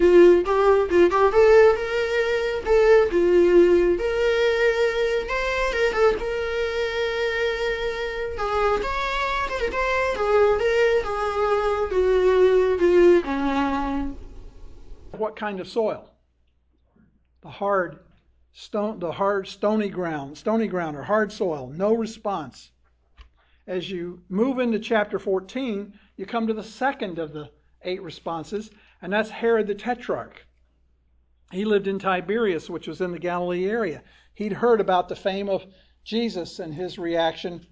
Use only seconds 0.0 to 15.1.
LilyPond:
\new Staff \with { instrumentName = "viola" } { \time 4/4 \tempo 4 = 136 f'4 g'4 f'8 g'8 a'4 | ais'2 a'4 f'4~ | f'4 ais'2. | c''4 ais'8 a'8 ais'2~ |
ais'2. gis'4 | cis''4. c''16 ais'16 c''4 gis'4 | ais'4 gis'2 fis'4~ | fis'4 f'4 cis'2 | }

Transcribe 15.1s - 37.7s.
what kind of soil? The hard stone, the hard stony ground, stony ground or hard soil, no response. As you move into chapter 14, you come to the second of the eight responses, and that's Herod the Tetrarch. He lived in Tiberias, which was in the Galilee area. He'd heard about the fame of Jesus, and his reaction